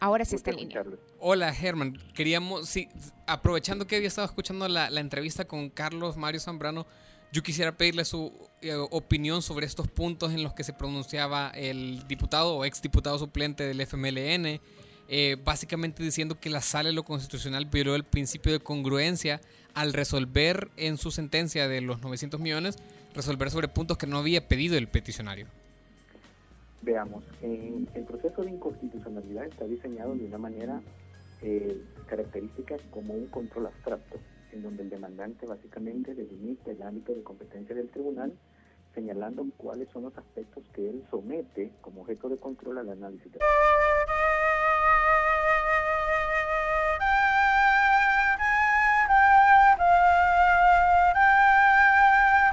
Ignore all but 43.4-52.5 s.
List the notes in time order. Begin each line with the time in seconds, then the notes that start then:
43.40 D5
44.06 D#5
46.99 G5
48.37 G#5
49.07 G5
49.78 F5
51.14 G5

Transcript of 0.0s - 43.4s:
Ahora sí está en línea. Hola, Germán. Queríamos, sí, aprovechando que había estado escuchando la, la entrevista con Carlos Mario Zambrano, yo quisiera pedirle su eh, opinión sobre estos puntos en los que se pronunciaba el diputado o exdiputado suplente del FMLN, eh, básicamente diciendo que la sala de lo constitucional violó el principio de congruencia al resolver en su sentencia de los 900 millones, resolver sobre puntos que no había pedido el peticionario. Veamos, en el proceso de inconstitucionalidad está diseñado de una manera eh, característica como un control abstracto, en donde el demandante básicamente delimita el ámbito de competencia del tribunal, señalando cuáles son los aspectos que él somete como objeto de control al análisis de